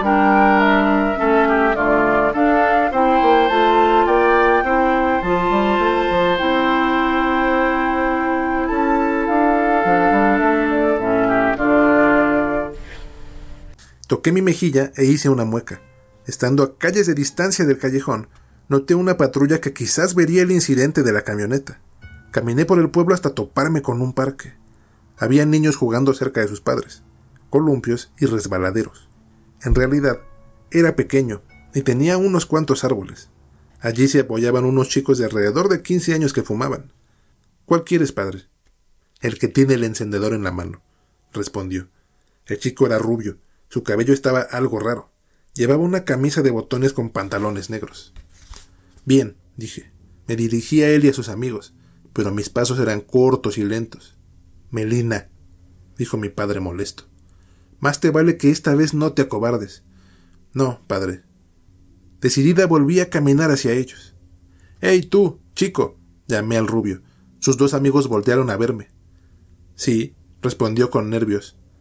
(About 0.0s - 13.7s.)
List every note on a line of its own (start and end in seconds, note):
0.00 1.15 G3
0.00 1.15 D4
0.00 1.19 A#4
0.00 0.59 G5
0.59 1.75 E5
1.15 1.75 A3
1.15 1.73 C#4
1.15 1.47 A4
1.48 1.76 G4
1.74 2.33 D3
1.74 2.32 A3
1.74 2.33 F4
1.74 2.33 D5
2.33 2.91 D4
2.33 2.90 A4
2.33 2.92 F5
2.91 3.20 C4
2.91 3.49 E4
2.91 4.06 C5
2.91 3.48 G5
3.21 3.50 A#3
3.48 4.06 A3
3.48 4.64 F4
3.48 4.06 A5
4.06 4.62 A#3
4.06 4.63 D5
4.06 5.21 G5
4.62 5.20 C4
4.62 5.22 E4
4.62 8.68 C5
5.21 5.50 F3
5.21 6.37 F4
5.21 6.36 A5
5.50 5.78 G3
5.78 6.07 A3
6.10 6.38 F3
6.37 8.70 C4
6.37 9.83 E4
6.37 8.66 G5
8.66 9.28 C#4
8.66 11.27 A4
8.66 9.24 A5
9.26 9.84 D4
9.26 10.38 F5
9.84 10.10 F3
9.84 10.99 D4
10.10 10.39 G3
10.38 10.97 A3
10.38 10.67 E5
10.70 10.99 D5
10.97 11.54 A2
10.97 11.57 C#4
10.97 11.57 E5
11.27 11.56 G4
11.57 12.74 D3
11.57 12.72 D4
11.57 12.72 F4
11.57 12.72 D5